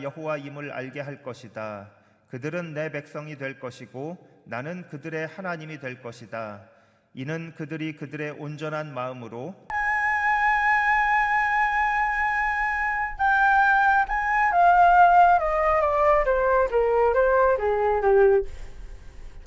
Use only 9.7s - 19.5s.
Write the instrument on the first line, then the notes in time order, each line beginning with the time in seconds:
flute
9.70 G#5
13.17 G5
14.08 G#5
14.51 F5
15.39 D#5
15.81 D5
16.25 C5
16.70 A#4
17.13 C5
17.58 G#4
18.01 G4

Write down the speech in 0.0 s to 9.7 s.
여호와임을 알게 할 것이다. 그들은 내 백성이 될 것이고 나는 그들의 하나님이 될 것이다. 이는 그들이 그들의 온전한 마음으로